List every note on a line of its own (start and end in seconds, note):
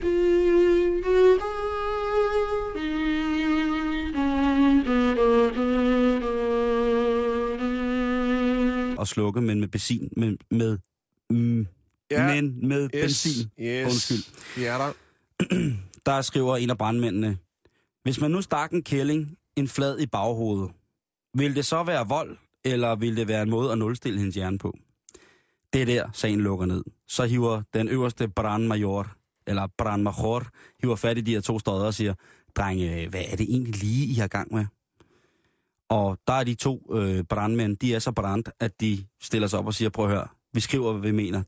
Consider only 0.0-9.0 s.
0.02 1.03 F4
1.03 1.37 F#4
1.40 2.75 G#4
2.75 4.13 D#4
4.14 4.83 C#4
4.86 5.16 B3
5.16 5.50 A#3
5.55 6.21 B3
6.21 7.58 A#3
7.58 8.96 B3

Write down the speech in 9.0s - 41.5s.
at slukke, men med benzin, med, med, mm, Ja, men med benzin. Yes. Undskyld. Er der. Der skriver en af brandmændene, hvis man nu stak en kælling en flad i baghovedet, vil det så være vold, eller vil det være en måde at nulstille hendes hjerne på? Det er der, sagen lukker ned. Så hiver den øverste brandmajor, eller brandmajor, hiver fat i de her to stodder og siger, drenge, hvad er det egentlig lige, I har gang med? Og der er de to øh, brandmænd, de er så brændt, at de stiller sig op og siger, prøv at høre, vi skriver, hvad vi mener.